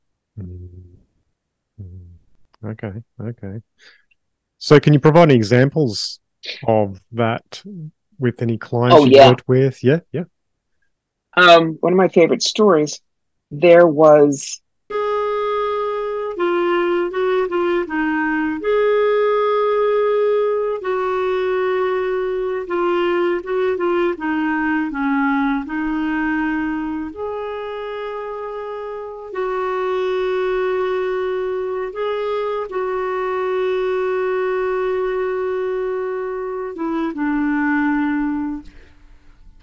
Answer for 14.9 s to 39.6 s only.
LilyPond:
\new Staff \with { instrumentName = "clarinet" } { \time 4/4 \tempo 4 = 81 gis'2 f'4 fis'8 f'8 | dis'4 gis'2. | fis'2~ fis'8 f'4 fis'8 | f'8 dis'4 cis'4 dis'4.~ |
dis'8 gis'2. fis'8~ | fis'2. gis'4 | fis'1~ | fis'4. e'8 d'2 | }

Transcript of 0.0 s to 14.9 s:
Mm. Okay, okay. So, can you provide any examples of that with any clients oh, yeah. worked with? Yeah, yeah. Um, one of my favorite stories. There was